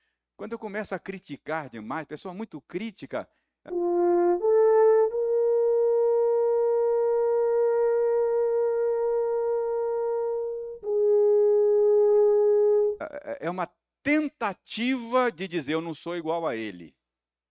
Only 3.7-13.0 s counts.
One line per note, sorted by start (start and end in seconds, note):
3.70 4.39 F4
4.39 5.11 A4
5.11 10.82 A#4
10.82 12.97 G#4